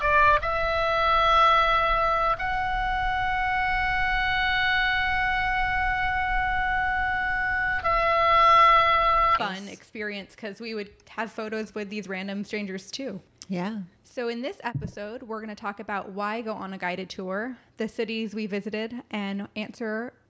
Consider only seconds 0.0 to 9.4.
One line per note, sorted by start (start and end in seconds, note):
0.00 0.39 D5
0.41 2.36 E5
2.38 7.83 F#5
7.83 9.38 E5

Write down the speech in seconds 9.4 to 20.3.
fun experience because we would have photos with these random strangers too. Yeah. So, in this episode, we're going to talk about why go on a guided tour, the cities we visited, and answer